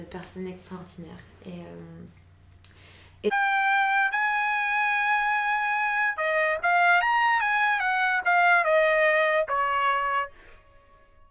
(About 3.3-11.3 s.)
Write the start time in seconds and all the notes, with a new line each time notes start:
3.30 G5
4.11 G#5
6.17 D#5
6.63 F5
7.01 A#5
7.40 G#5
7.80 F#5
8.25 F5
8.64 D#5
9.48 C#5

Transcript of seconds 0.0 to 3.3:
personnes extraordinaires. Et, et